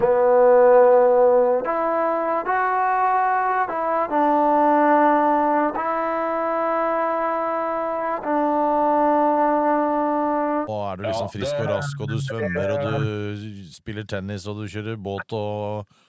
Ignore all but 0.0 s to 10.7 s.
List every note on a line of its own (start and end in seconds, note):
0.00 1.64 B3
1.64 2.45 E4
2.45 3.68 F#4
3.68 4.09 E4
4.09 5.73 D4
5.75 8.22 E4
8.23 10.67 D4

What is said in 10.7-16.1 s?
er du liksom frisk og rask, og du svømmer, og du spiller tennis, og du kjører båt og